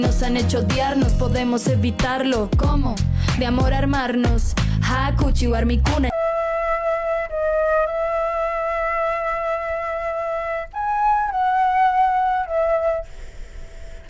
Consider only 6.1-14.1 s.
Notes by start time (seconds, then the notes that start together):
6.10 E5
7.29 D#5
7.86 E5
10.73 G#5
11.31 F#5
12.45 E5